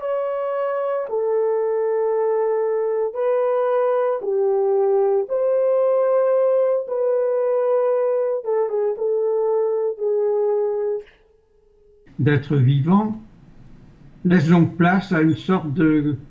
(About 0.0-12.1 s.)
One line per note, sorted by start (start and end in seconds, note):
0.00 1.05 C#5
1.09 3.14 A4
3.14 4.19 B4
4.21 5.26 G4
5.28 6.86 C5
6.87 8.44 B4
8.44 8.68 A4
8.68 8.95 G#4
8.97 9.97 A4
9.97 11.02 G#4